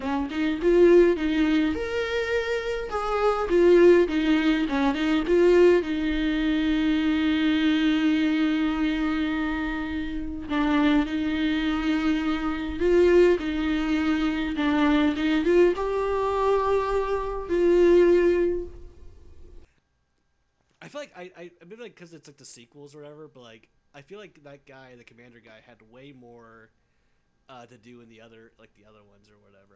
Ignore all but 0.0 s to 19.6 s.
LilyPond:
\new Staff \with { instrumentName = "viola" } { \time 4/4 \tempo 4 = 103 cis'8 dis'8 f'4 dis'4 ais'4~ | ais'4 gis'4 f'4 dis'4 | cis'8 dis'8 f'4 dis'2~ | dis'1~ |
dis'2 d'4 dis'4~ | dis'2 f'4 dis'4~ | dis'4 d'4 dis'8 f'8 g'4~ | g'2 f'2 | }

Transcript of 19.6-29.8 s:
I feel like I I I maybe like because it's like the sequels or whatever, but like I feel like that guy, the commander guy, had way more uh, to do in the other like the other ones or whatever.